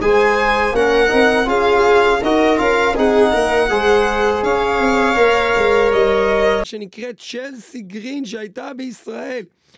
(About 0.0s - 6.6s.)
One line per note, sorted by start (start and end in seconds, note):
0.00 0.72 G#3
0.00 0.74 G#4
0.00 0.75 C5
0.00 0.75 G#5
0.72 1.09 A#3
0.72 1.08 C#4
0.72 1.46 A#4
0.72 1.49 F#5
1.08 1.46 C4
1.08 1.45 D#4
1.45 2.20 C#4
1.45 2.19 F4
1.45 2.20 G#4
1.45 2.23 F5
2.20 2.58 D#4
2.20 2.56 F#4
2.20 2.94 A#4
2.20 2.58 D#5
2.56 2.96 C#4
2.56 2.94 F4
2.56 2.95 F5
2.94 3.33 C4
2.94 3.69 D#4
2.94 3.31 G#4
2.94 4.43 F#5
3.32 3.69 A#3
3.32 3.69 A#4
3.69 4.42 G#3
3.69 5.15 G#4
3.69 4.44 C5
4.42 4.79 C#4
4.42 6.64 C#5
4.42 5.91 F5
4.79 5.16 C4
5.15 5.54 A#3
5.15 6.63 A#4
5.56 5.92 G#3
5.92 6.64 G3
5.92 6.64 D#5